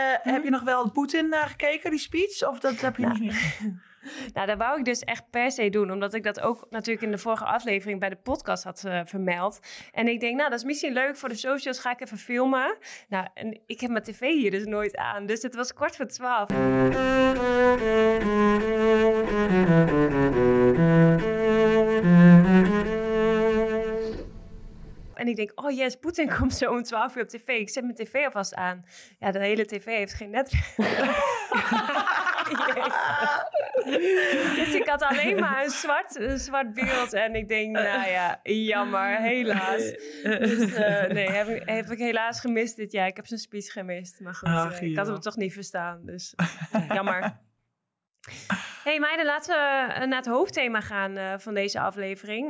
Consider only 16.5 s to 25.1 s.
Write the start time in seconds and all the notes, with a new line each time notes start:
16.50 C3
16.94 C4
17.36 B3
17.78 A3
18.23 G#3
18.60 A3
19.29 G#3
19.49 F#3
19.66 E3
19.90 D3
20.11 C#3
20.31 B2
20.76 E3
21.21 A3
22.02 F3
22.44 F#3
22.66 G#3
22.84 A3